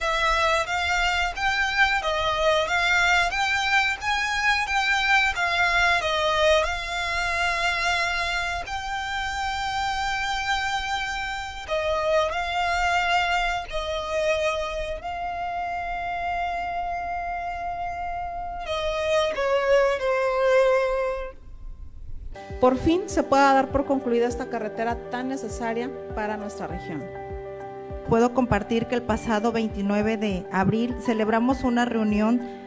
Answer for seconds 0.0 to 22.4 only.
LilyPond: \new Staff \with { instrumentName = "violin" } { \time 4/4 \tempo 4 = 90 e''4 f''4 g''4 dis''4 | f''4 g''4 gis''4 g''4 | f''4 dis''4 f''2~ | f''4 g''2.~ |
g''4. dis''4 f''4.~ | f''8 dis''2 f''4.~ | f''1 | dis''4 cis''4 c''2 | }